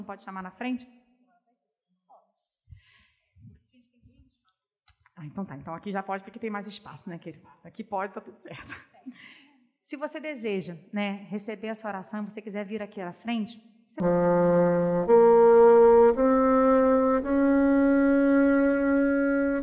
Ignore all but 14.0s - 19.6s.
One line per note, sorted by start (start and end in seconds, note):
14.00 15.06 F3
15.06 16.13 A#3
16.15 17.22 C4
17.22 19.62 C#4